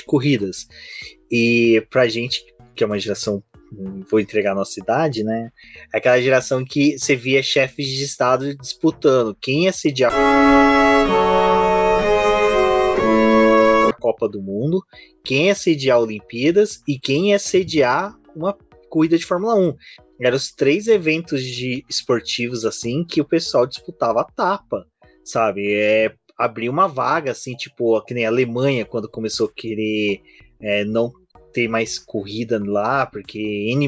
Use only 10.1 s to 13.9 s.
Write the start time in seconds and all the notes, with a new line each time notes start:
10.10 C#4 G#4 C#5 E5
11.05 F#3 A4 D#5
12.01 G#3 G#4 C5
12.49 F#4
12.97 A3 E4 C#5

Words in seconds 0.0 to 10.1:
corridas. E pra gente, que é uma geração, vou entregar a nossa idade, né? É aquela geração que você via chefes de estado disputando quem ia sediar